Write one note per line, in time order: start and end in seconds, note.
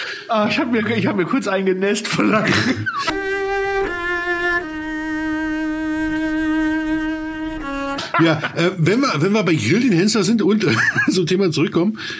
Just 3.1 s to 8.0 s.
3.10 3.85 G4
3.87 4.60 F4
4.60 7.60 D#4
7.61 7.98 C#4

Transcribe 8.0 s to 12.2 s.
Ja, äh, wenn wir, wenn wir bei Grill den Hensler sind und äh, so Thema zurückkommen,